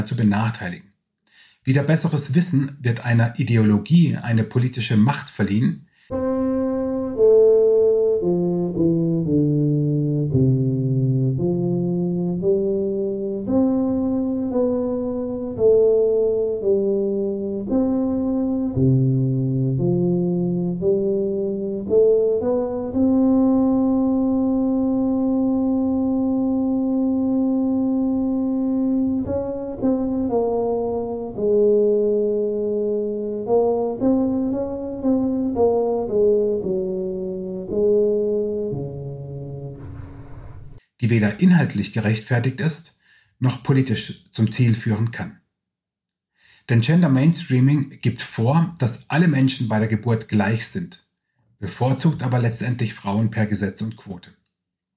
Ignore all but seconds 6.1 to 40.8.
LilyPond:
\new Staff \with { instrumentName = "tuba" } { \time 4/4 \tempo 4 = 57 c'4 a4 f8 e8 d4 | c4 f4 g4 c'4 | b4 a4 g4 c'4 | c4 f4 g4 a8 b8 |
c'1~ | c'2 cis'8 c'8 ais4 | gis2 ais8 c'8 cis'8 c'8 | ais8 gis8 fis4 gis4 cis4 | }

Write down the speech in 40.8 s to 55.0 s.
die weder inhaltlich gerechtfertigt ist, noch politisch zum Ziel führen kann. Denn Gender Mainstreaming gibt vor, dass alle Menschen bei der Geburt gleich sind. Bevorzugt aber letztendlich Frauen per Gesetz und Quote.